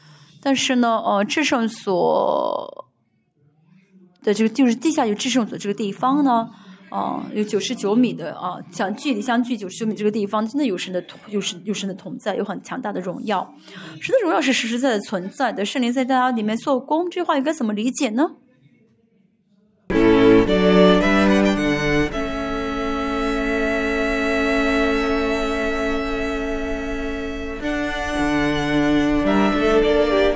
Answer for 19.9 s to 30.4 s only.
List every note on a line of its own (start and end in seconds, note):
19.90 20.45 A2
19.90 20.46 C#4
19.90 20.45 E4
19.90 20.47 A4
20.45 21.00 F#3
20.45 22.11 D4
20.45 21.00 A4
20.45 21.01 D5
21.00 21.55 G3
21.00 21.54 B4
21.00 21.28 E5
21.29 21.42 F#5
21.45 21.56 G5
21.54 22.10 D3
21.54 29.25 A4
21.54 22.11 F#5
22.12 27.59 A3
22.12 27.62 C#4
22.12 27.62 E5
27.59 28.15 D4
27.59 30.36 D4
27.59 29.25 F#5
28.18 29.23 D3
29.23 29.51 G3
29.23 29.53 A#4
29.23 29.80 E5
29.55 29.82 A3
29.55 30.10 A4
29.82 30.36 A#3
29.82 30.36 D5
30.10 30.36 G4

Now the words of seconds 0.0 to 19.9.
但是呢，呃，制圣所的这个就是地下有至圣所这个地方呢，啊，有九十九米的啊，相距离相距九十九米这个地方，真的有神的同，有神有神的同在，有很强大的荣耀。神的荣耀是实实在在存在的，圣灵在大家里面做工，这话应该怎么理解呢？